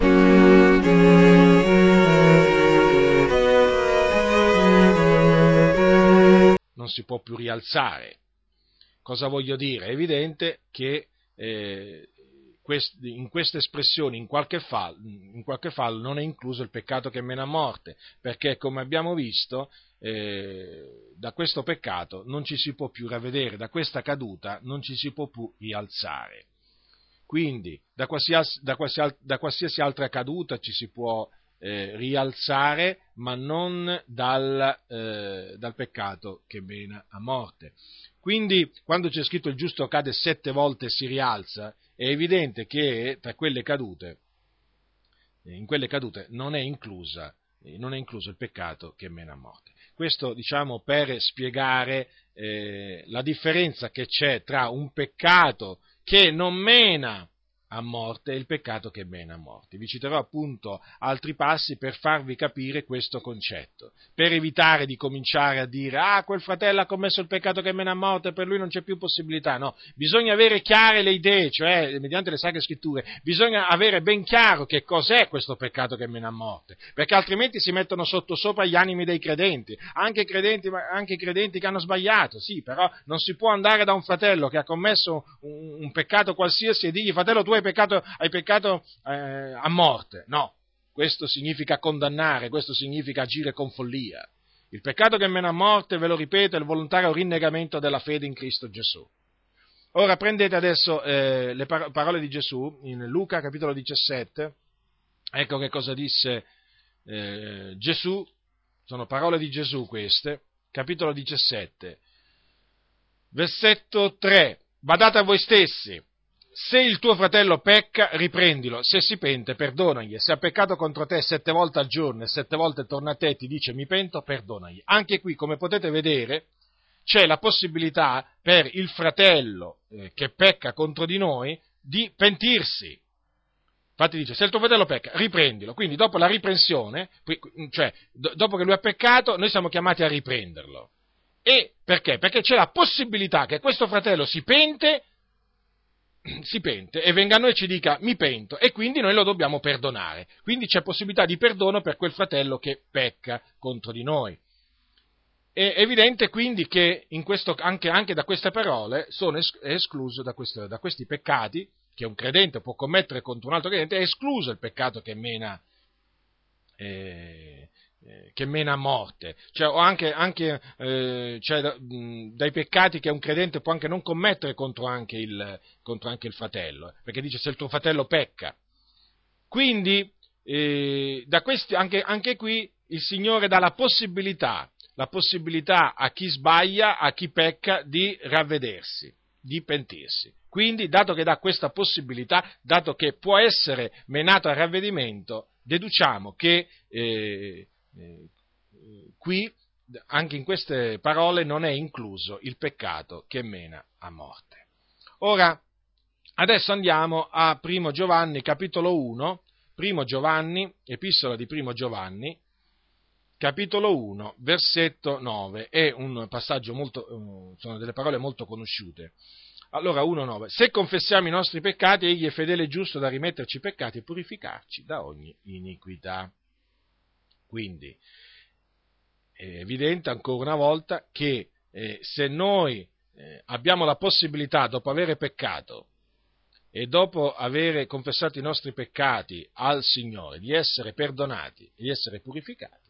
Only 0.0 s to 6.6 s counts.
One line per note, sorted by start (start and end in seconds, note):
0.00 0.83 F#3
0.00 0.80 A#3
0.00 0.83 C#4
0.00 0.82 F#4
0.82 1.63 F3
0.82 1.64 C#4
0.82 1.65 G#4
0.82 3.29 C#5
1.63 2.04 F#3
1.63 4.10 F#4
1.63 3.27 A#4
2.04 2.45 E3
2.47 2.88 D#3
2.90 3.29 C#3
3.27 3.68 B3
3.27 5.74 B4
3.27 4.94 D#5
3.68 4.10 A#3
4.10 4.54 G#3
4.10 5.73 G#4
4.54 4.94 F#3
4.94 5.74 E3
4.94 6.57 C#5
5.73 6.56 F#3
5.73 6.56 F#4
5.73 6.57 A#4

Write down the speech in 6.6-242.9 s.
non si può più rialzare. Cosa voglio dire? È evidente che eh, in queste espressioni, in qualche, fallo, in qualche, fallo, non è incluso il peccato che mena a morte, perché come abbiamo visto, eh, da questo peccato non ci si può più ravvedere, da questa caduta non ci si può più rialzare. Quindi, da qualsiasi, da qualsiasi, da qualsiasi altra caduta ci si può eh, rialzare, ma non dal, eh, dal, peccato che mena a morte. Quindi, quando c'è scritto il giusto cade sette volte e si rialza, è evidente che tra quelle cadute, eh, in quelle cadute non è inclusa eh, non è incluso il peccato che mena a morte. Questo diciamo per spiegare eh, la differenza che c'è tra un peccato che non mena a morte e il peccato che mena a morte. Vi citerò appunto altri passi per farvi capire questo concetto, per evitare di cominciare a dire ah quel fratello ha commesso il peccato che mena a morte, per lui non c'è più possibilità, no, bisogna avere chiare le idee, cioè mediante le sacre scritture, bisogna avere ben chiaro che cos'è questo peccato che mena a morte, perché altrimenti si mettono sotto sopra gli animi dei credenti, anche credenti, anche credenti che hanno sbagliato, sì, però non si può andare da un fratello che ha commesso un, un peccato qualsiasi e dirgli fratello tu hai peccato, hai peccato eh, a morte. No, questo significa condannare, questo significa agire con follia. Il peccato che mena a morte, ve lo ripeto, è il volontario rinnegamento della fede in Cristo Gesù. Ora prendete adesso eh, le parole di Gesù in Luca capitolo 17, ecco che cosa disse eh, Gesù, sono parole di Gesù queste, capitolo 17, versetto 3, badate a voi stessi, se il tuo fratello pecca, riprendilo, se si pente, perdonagli, se ha peccato contro te sette volte al giorno e sette volte torna a te e ti dice mi pento, perdonagli. Anche qui, come potete vedere, c'è la possibilità per il fratello eh, che pecca contro di noi di pentirsi. Infatti dice, se il tuo fratello pecca, riprendilo. Quindi dopo la riprensione, cioè do, dopo che lui ha peccato, noi siamo chiamati a riprenderlo. E perché? Perché c'è la possibilità che questo fratello si pente si pente e venga a noi e ci dica mi pento e quindi noi lo dobbiamo perdonare. Quindi c'è possibilità di perdono per quel fratello che pecca contro di noi. È evidente quindi che questo, anche, anche, da queste parole sono escluso da, questo, da, questi peccati che un credente può commettere contro un altro credente, è escluso il peccato che mena, eh, che mena a morte, cioè, o anche, anche eh, cioè, mh, dai peccati che un credente può anche non commettere contro anche il, contro anche il fratello, eh, perché dice se il tuo fratello pecca. Quindi, eh, questi, anche, anche qui il Signore dà la possibilità, la possibilità a chi sbaglia, a chi pecca, di ravvedersi, di pentirsi. Quindi, dato che dà questa possibilità, dato che può essere menato al ravvedimento, deduciamo che eh, eh, qui, anche in queste parole, non è incluso il peccato che mena a morte. Ora, adesso andiamo a 1 Giovanni, capitolo 1, 1 Giovanni, epistola di 1 Giovanni, capitolo 1, versetto 9, è un passaggio molto, eh, sono delle parole molto conosciute. Allora 1.9. Se confessiamo i nostri peccati, egli è fedele e giusto da rimetterci i peccati e purificarci da ogni iniquità. Quindi è evidente ancora una volta che eh, se noi eh, abbiamo la possibilità, dopo aver peccato e dopo aver confessato i nostri peccati al Signore, di essere perdonati di essere purificati